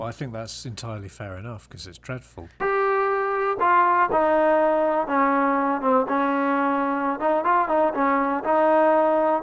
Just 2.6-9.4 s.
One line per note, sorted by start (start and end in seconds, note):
2.60 3.57 G4
3.60 4.09 F4
4.11 5.07 D#4
5.07 5.81 C#4
5.81 6.06 C4
6.08 7.19 C#4
7.19 7.44 D#4
7.44 7.68 F4
7.68 7.93 D#4
7.94 8.43 C#4
8.44 9.42 D#4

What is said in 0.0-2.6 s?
well, I think that's entirely fair enough because it's dreadful.